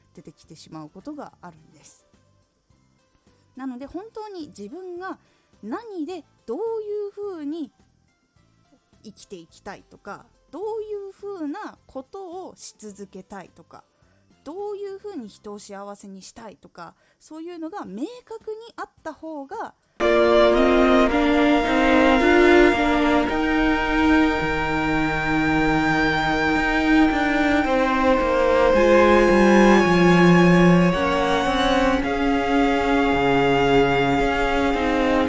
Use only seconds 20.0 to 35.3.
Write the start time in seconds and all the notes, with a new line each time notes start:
20.00 A#3 F4 D5
20.54 C4 D#5
21.10 D4 A#4 F5
21.63 C4 D#4
22.20 D4 F4
22.72 A#3 D4
23.28 D#4 G5
24.40 D#3
26.55 D#4
27.11 D4
27.64 C4 C5
28.20 A#3
28.73 G#3 F4 G#5
29.30 G3
29.78 C#5
29.84 F3
30.92 A#3 C#4 F#5
31.45 C4
32.03 C#4 G#4 F5
33.12 C#3
34.19 C#4
34.73 C4 D#4